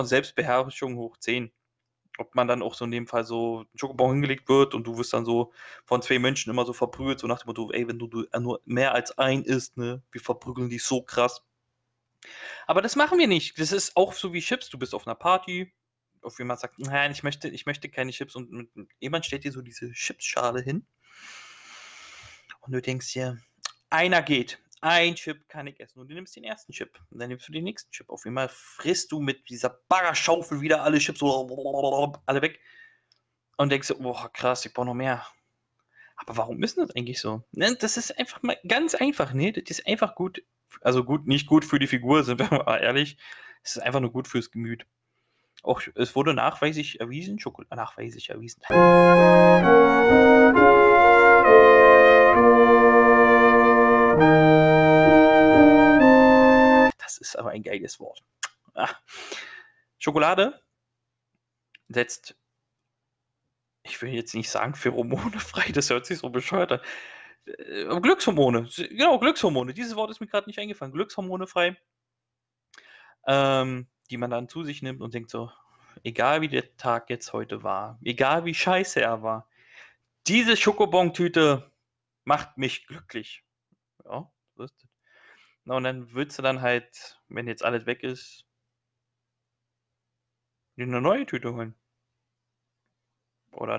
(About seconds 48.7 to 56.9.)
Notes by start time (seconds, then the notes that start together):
48.70 F3 F4 C5 G#5
49.17 D#4
49.61 A#3 C#4 A#4 F#5
50.09 C4 D#4
50.52 C#4 F4 G#4 F5
51.00 A#4
51.42 A3 C5 D#5
52.33 A#3 A#4 D5
54.13 D#3 D#4
54.19 G5
55.06 D#4
55.54 D4
55.98 C4 C5 A5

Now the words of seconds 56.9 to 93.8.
das ist aber ein geiles Wort. Ah. Schokolade setzt ich will jetzt nicht sagen Pheromone frei, das hört sich so bescheuert an. Äh, Glückshormone, genau, Glückshormone. Dieses Wort ist mir gerade nicht eingefallen. Glückshormone frei, ähm, die man dann zu sich nimmt und denkt so, egal wie der Tag jetzt heute war, egal wie scheiße er war, diese Schokobon-Tüte macht mich glücklich. Ja, so ist. Na, und dann würdest du dann halt, wenn jetzt alles weg ist, eine neue Tüte holen. Oder